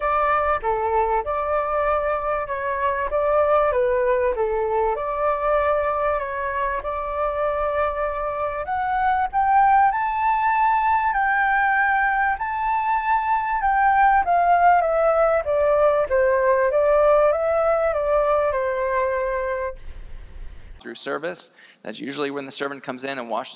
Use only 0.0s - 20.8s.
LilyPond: \new Staff \with { instrumentName = "flute" } { \time 4/4 \tempo 4 = 97 d''4 a'4 d''2 | cis''4 d''4 b'4 a'4 | d''2 cis''4 d''4~ | d''2 fis''4 g''4 |
a''2 g''2 | a''2 g''4 f''4 | e''4 d''4 c''4 d''4 | e''4 d''4 c''2 | }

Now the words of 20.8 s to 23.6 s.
through service. That's usually when the servant comes in and washes